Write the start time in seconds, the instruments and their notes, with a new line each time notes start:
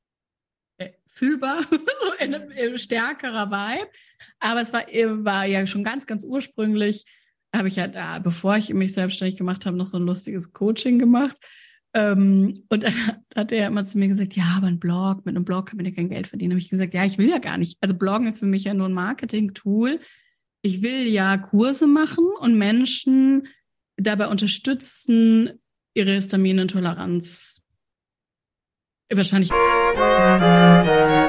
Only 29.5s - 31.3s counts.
29.50 cello A#3, trombone F4, violin A#4, flute C#5
29.95 cello G#3, trombone F#4, violin C5, flute D#5
30.17 cello F#3
30.38 cello F3, trombone G#4, violin D5, flute F5
30.83 cello D#3, trombone A#4, violin D#5, flute F#5
31.08 violin C#5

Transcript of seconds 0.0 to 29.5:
äh, fühlbar, so ein, ein stärkerer Vibe. Aber es war, war ja schon ganz, ganz ursprünglich habe ich halt, äh, bevor ich mich selbstständig gemacht habe, noch so ein lustiges Coaching gemacht. Ähm, und dann hat er immer zu mir gesagt, ja, aber ein Blog, mit einem Blog kann man ja kein Geld verdienen. Habe ich gesagt, ja, ich will ja gar nicht. Also Bloggen ist für mich ja nur ein Marketing-Tool. Ich will ja Kurse machen und Menschen dabei unterstützen, ihre Histaminintoleranz wahrscheinlich